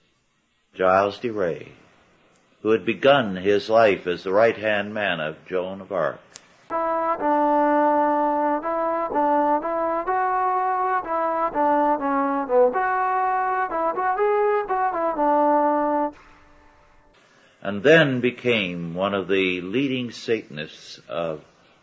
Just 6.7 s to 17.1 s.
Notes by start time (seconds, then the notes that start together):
6.70 E4
7.19 D4
8.62 E4
9.13 D4
9.61 E4
10.06 F#4
11.04 E4
11.53 D4
11.99 C#4
12.47 B3
12.74 F#4
13.70 E4
13.95 F#4
14.16 G#4
14.68 F#4
14.93 E4
15.15 D4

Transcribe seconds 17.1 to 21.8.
and then became one of the leading Satanists of